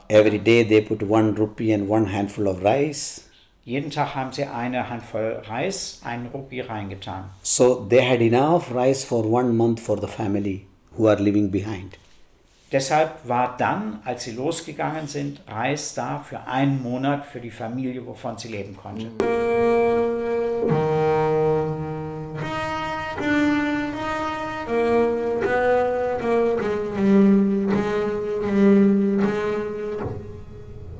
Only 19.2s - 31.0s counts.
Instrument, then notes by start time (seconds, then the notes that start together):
double bass
19.20 A#3
20.69 D#3
22.41 D#4
23.19 D4
23.93 D#4
24.67 A#3
25.44 B3
26.20 A#3
26.60 G#3
26.96 G3
27.74 G#3
28.46 G3
29.24 G#3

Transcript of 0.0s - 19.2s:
Every day they put one rupee and one handful of rice. Jeden Tag haben sie eine Handvoll Reis, einen Rupie reingetan. So they had enough rice for one month for the family who are living behind. Deshalb war dann, als sie losgegangen sind, Reis da für einen Monat für die Familie, wovon sie leben konnte.